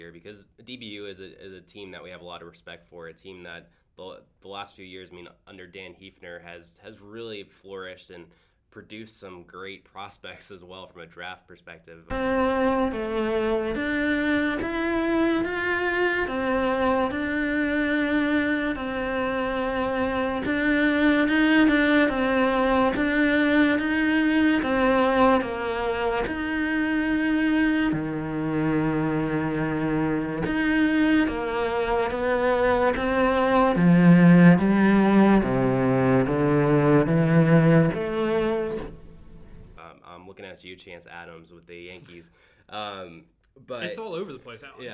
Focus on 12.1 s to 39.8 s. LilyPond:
\new Staff \with { instrumentName = "cello" } { \time 4/4 \tempo 4 = 72 c'4 a4 d'4 e'4 | f'4 c'4 d'2 | c'2 d'4 dis'8 d'8 | c'4 d'4 dis'4 c'4 |
ais4 dis'2 dis4~ | dis2 dis'4 ais4 | b4 c'4 f4 g4 | c4 d4 e4 a4 | }